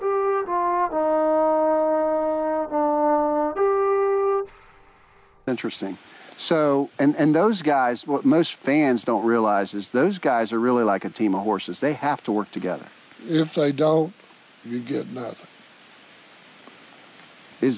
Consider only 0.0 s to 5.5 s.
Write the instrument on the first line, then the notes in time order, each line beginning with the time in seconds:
trombone
0.00 G4
0.46 F4
0.90 D#4
2.69 D4
3.55 G4